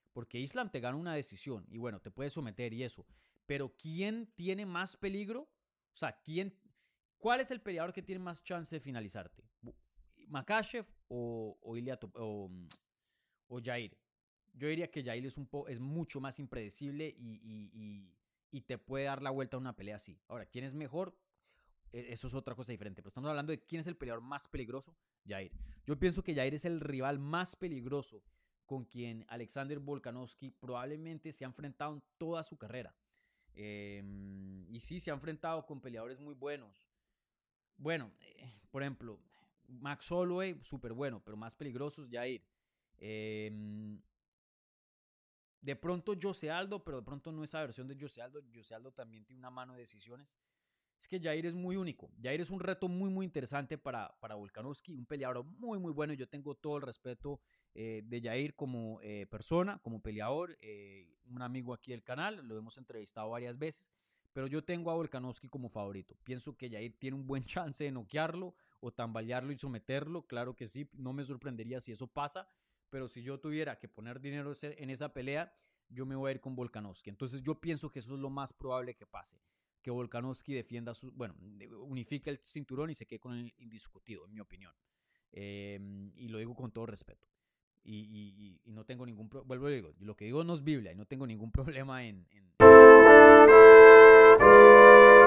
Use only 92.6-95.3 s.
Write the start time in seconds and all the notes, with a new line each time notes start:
92.60 A3 C4 E4 A4
93.06 D4
93.47 E4 A4 C5
94.39 G#3 F4 B4 D5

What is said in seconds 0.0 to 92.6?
Porque Islam te gana una decisión y bueno, te puede someter y eso. Pero ¿quién tiene más peligro? O sea, ¿quién, ¿Cuál es el peleador que tiene más chance de finalizarte? ¿Makashev o, o, o, o Jair? Yo diría que Jair es, un es mucho más impredecible y, y, y, te puede dar la vuelta a una pelea así. Ahora, ¿quién es mejor? E, eso es otra cosa diferente. Pero estamos hablando de quién es el peleador más peligroso. Jair. Yo pienso que Jair es el rival más peligroso con quien Alexander Volkanovski probablemente se ha enfrentado en toda su carrera. Em, y sí, se ha enfrentado con peleadores muy buenos. Bueno, eh, por ejemplo, Max Holloway, súper bueno, pero más peligrosos, Jair. Eh, de pronto Jose Aldo, pero de pronto no esa versión de Jose Aldo. Jose Aldo también tiene una mano de decisiones. Es que Jair es muy único. Jair es un reto muy, muy interesante para, para Volkanovski, un peleador muy, muy bueno. Yo tengo todo el respeto eh, de Jair como eh, persona, como peleador, eh, un amigo aquí del canal, lo hemos entrevistado varias veces, pero yo tengo a Volkanovski como favorito. Pienso que Jair tiene un buen chance de noquearlo o tambalearlo y someterlo, claro que sí, no me sorprendería si eso pasa, pero si yo tuviera que poner dinero en esa pelea, yo me voy a ir con Volkanovski. Entonces yo pienso que eso es lo más probable que pase, que Volkanovski defienda su, bueno, unifique el cinturón y se quede con el indiscutido, en mi opinión. Em, y lo digo con todo respeto. Y, no tengo ningún problema, vuelvo a digo, lo que digo no es Biblia y no tengo ningún problema en,